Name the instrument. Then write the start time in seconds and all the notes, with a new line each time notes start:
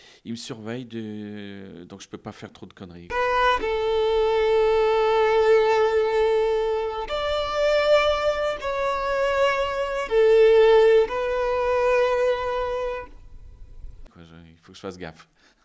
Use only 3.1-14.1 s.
violin
3.10 B4
3.60 A4
7.08 D5
8.60 C#5
10.08 A4
11.08 B4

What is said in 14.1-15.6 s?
Quoi. il faut que je fasse gaffe.